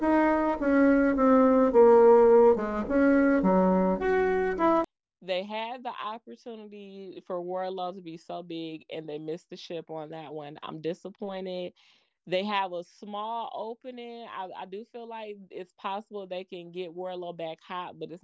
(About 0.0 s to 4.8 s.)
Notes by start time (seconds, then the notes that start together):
0.00 D#4
0.59 C#4
1.15 C4
1.72 A#3
2.55 G#3
2.88 C#4
3.42 F#3
3.99 F#4
4.57 E4